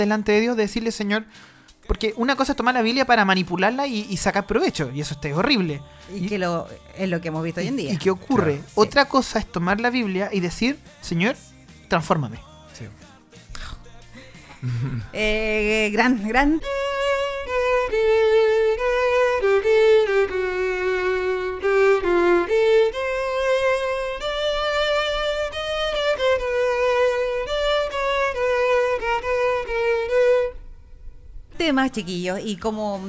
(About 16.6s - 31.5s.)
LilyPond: \new Staff \with { instrumentName = "violin" } { \time 4/4 \tempo 4 = 138 cis''2 b'4 a'4~ | a'4 b'4. g'8 a'4 | g'8 fis'2. g'8~ | g'8 f'4 a'4 c''4.~ |
c''4. d''2~ d''8~ | d''8 dis''4 d''8 c''8 b'4.~ | b'4 d''4 cis''4 b'4~ | b'8 ais'8 b'4 ais'4 b'4 | }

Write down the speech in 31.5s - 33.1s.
tema, chiquillos. Y como